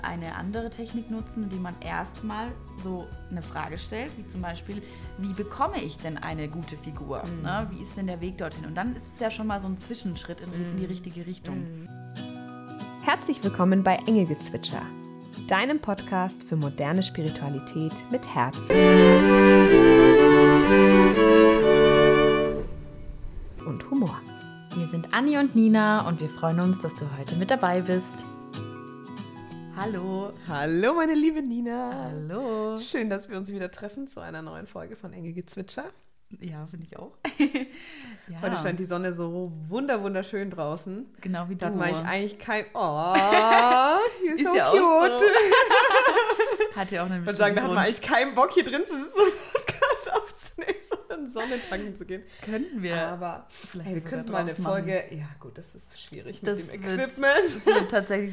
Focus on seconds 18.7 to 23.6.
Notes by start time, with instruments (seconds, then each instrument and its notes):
18.70 cello F#3, viola D4, violin A4 D5
18.98 violin C5
19.19 cello G3, violin G4 B4
19.69 cello C3, viola E4, violin A4
20.16 cello D3, viola D4, violin F#4
20.64 cello G3, violin G4 B4
20.90 violin F#4
21.11 cello A3, viola A3, violin E4 C#5
21.60 cello D3, violin F#4 D5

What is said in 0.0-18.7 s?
eine andere Technik nutzen, indem man erstmal so eine Frage stellt, wie zum Beispiel, wie bekomme ich denn eine gute Figur? Mhm. Ne? Wie ist denn der Weg dorthin? Und dann ist es ja schon mal so ein Zwischenschritt in, in die Mhm. richtige Richtung. Herzlich willkommen bei Engelgezwitscher, deinem Podcast für moderne Spiritualität mit Herz